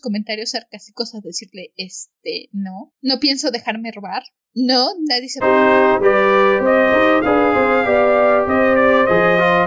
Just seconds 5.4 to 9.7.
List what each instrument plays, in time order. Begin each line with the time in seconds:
5.40 tuba C4, trombone D#4, horn G4, trumpet C5
5.98 tuba G3, trombone G4, horn B4, trumpet D5
6.59 tuba C4, horn C5, trumpet D#5
6.92 tuba D#4
7.21 tuba D4, trombone G#4, horn B4, trumpet F5
7.52 tuba C4, horn C5
7.84 tuba B3, trombone G4, horn D5
8.46 tuba C4, horn C5, trumpet D#5
8.75 trumpet D5
9.06 tuba F3, trombone G#4, trumpet D#5
9.39 trombone F4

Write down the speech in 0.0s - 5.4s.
comentarios sarcásticos a decirle, este, no, no pienso dejarme robar. No, nadie se